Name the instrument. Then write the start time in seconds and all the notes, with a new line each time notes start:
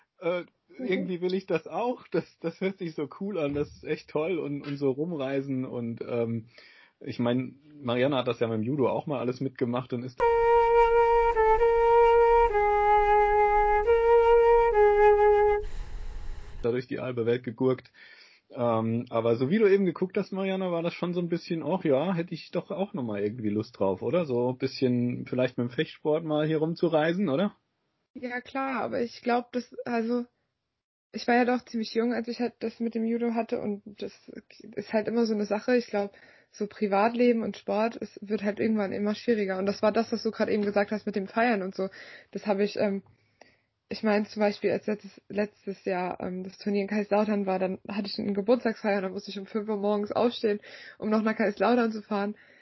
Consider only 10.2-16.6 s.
flute
10.20 A#4
11.35 A4
11.58 A#4
12.49 G#4
13.85 A#4
14.72 G#4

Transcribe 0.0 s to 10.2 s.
äh, irgendwie will ich das auch. Das, das hört sich so cool an. Das ist echt toll und, und so rumreisen und ähm, ich meine, Marianne hat das ja mit dem Judo auch mal alles mitgemacht und ist